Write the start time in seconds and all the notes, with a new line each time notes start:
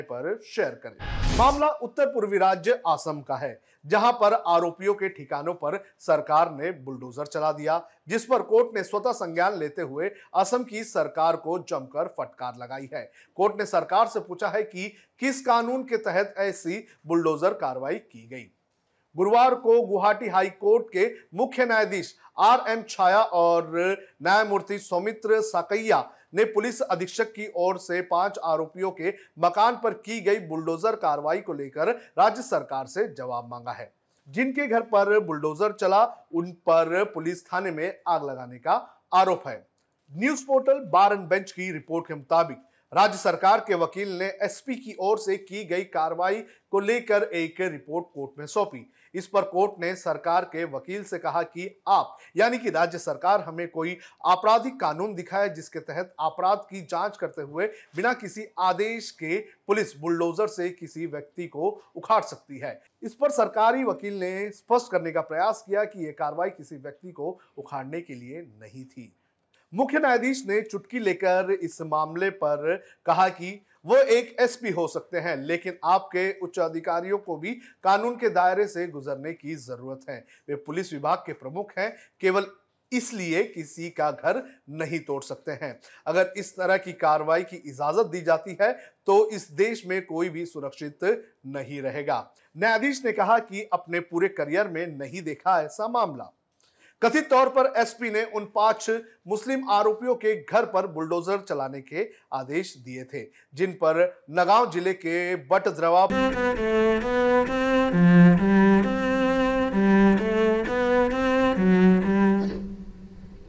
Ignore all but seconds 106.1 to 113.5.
106.10 C4
106.33 B3
106.56 A3
107.01 B3
107.47 C4
107.92 F3
108.38 G3
108.84 C4
109.72 G3
110.18 A3
110.68 B3
111.11 C4
111.56 F#3
112.03 G3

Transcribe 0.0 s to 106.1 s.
पर शेयर करें। मामला उत्तर पूर्वी राज्य असम का है, जहाँ पर आरोपियों के ठिकानों पर सरकार ने बुलडोजर चला दिया, जिस पर कोर्ट ने स्वतः संज्ञान लेते हुए असम की सरकार को जमकर फटकार लगाई है। कोर्ट ने सरकार से पूछा है कि किस कानून के तहत ऐसी बुलडोजर कार्रवाई की गई। गुरुवार को गुवाहाटी हाई कोर्ट के मुख्य न्यायाधीश आर एम छाया और न्यायमूर्ति सौमित्र साकैया ने पुलिस अधीक्षक की ओर से पाँच आरोपियों के मकान पर की गई बुलडोजर कार्रवाई को लेकर राज्य सरकार से जवाब मांगा है। जिनके घर पर बुलडोजर चला, उन पर पुलिस थाने में आग लगाने का आरोप है। News portal Bar and Bench की रिपोर्ट के मुताबिक राज्य सरकार के वकील ने एसपी की ओर से की गई कार्रवाई को लेकर एक रिपोर्ट कोर्ट में सौंपी। इस पर कोर्ट ने सरकार के वकील से कहा कि आप, यानी कि राज्य सरकार, हमें कोई आपराधिक कानून दिखाए जिसके तहत अपराध की जाँच करते हुए बिना किसी आदेश के पुलिस बुलडोजर से किसी व्यक्ति को उखाड़ सकती है। इस पर सरकारी वकील ने स्पष्ट करने का प्रयास किया कि यह कार्रवाई किसी व्यक्ति को उखाड़ने के लिए नहीं थी। मुख्य न्यायाधीश ने चुटकी लेकर इस मामले पर कहा कि वो एक एसपी हो सकते हैं, लेकिन आपके उच्च अधिकारियों को भी कानून के दायरे से गुजरने की ज़रूरत है। वे पुलिस विभाग के प्रमुख हैं, केवल इसलिए किसी का घर नहीं तोड़ सकते हैं। अगर इस तरह की कार्रवाई की इजाज़त दी जाती है तो इस देश में कोई भी सुरक्षित नहीं रहेगा। न्यायाधीश ने कहा कि अपने पूरे करियर में नहीं देखा ऐसा मामला। कथित तौर पर एसपी ने उन पाँच मुस्लिम आरोपियों के घर पर बुलडोजर चलाने के आदेश दिए थे, जिन पर नगांव ज़िले के बटद्रवा